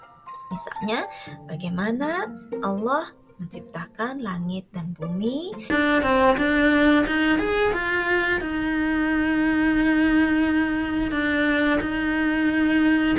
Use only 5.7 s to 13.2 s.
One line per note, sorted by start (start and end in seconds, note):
5.70 6.02 D4
6.02 6.36 C4
6.37 7.05 D4
7.06 7.39 D#4
7.39 7.72 G#4
7.72 8.40 F4
8.40 11.11 D#4
11.11 11.79 D4
11.80 13.16 D#4